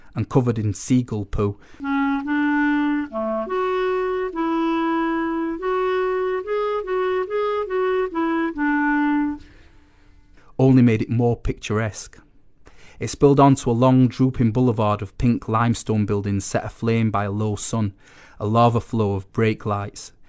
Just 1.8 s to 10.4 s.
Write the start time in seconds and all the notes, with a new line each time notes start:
1.80 C#4
2.23 D4
3.10 A3
3.46 F#4
4.32 E4
5.58 F#4
6.43 G#4
6.83 F#4
7.26 G#4
7.66 F#4
8.11 E4
8.53 D4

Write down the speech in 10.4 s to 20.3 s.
only made it more picturesque. It spilled onto a long, drooping boulevard of pink limestone buildings set aflame by a low sun, a lava flow of brake lights,